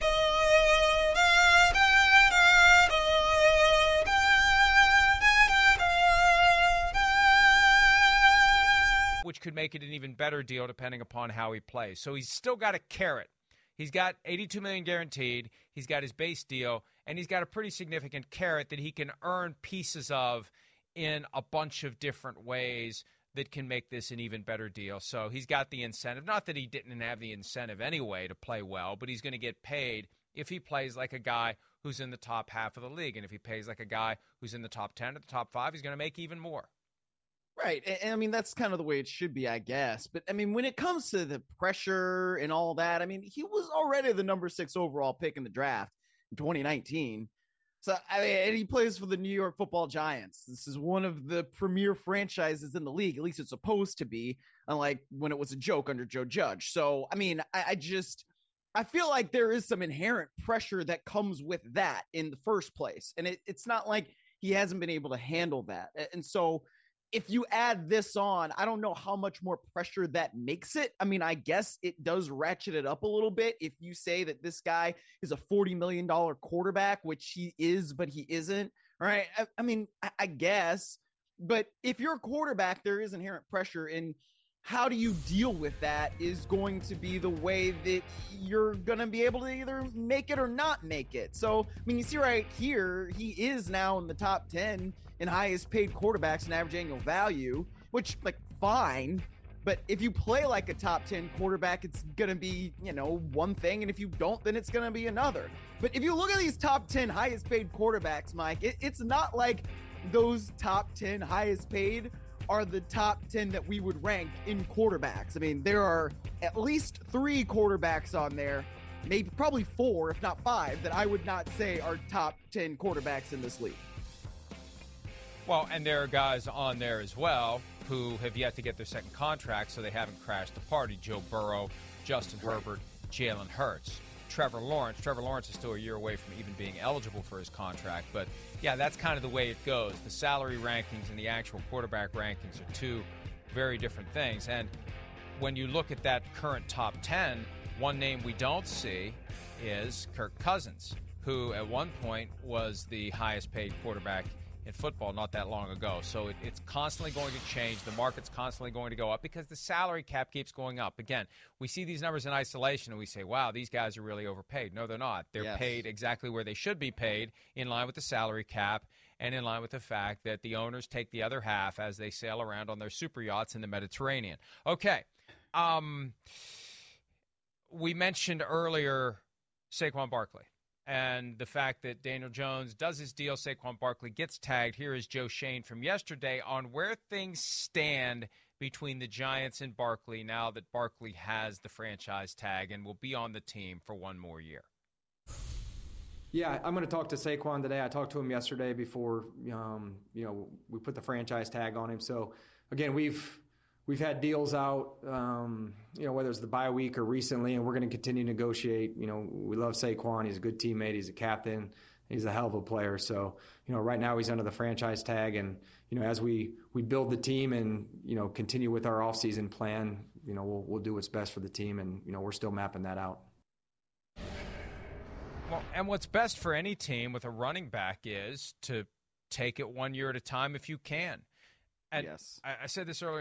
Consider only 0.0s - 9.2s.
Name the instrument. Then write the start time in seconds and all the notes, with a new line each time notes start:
violin
0.01 D#5
1.15 F5
1.74 G5
2.31 F5
2.89 D#5
4.05 G5
5.21 G#5
5.48 G5
5.78 F5
6.93 G5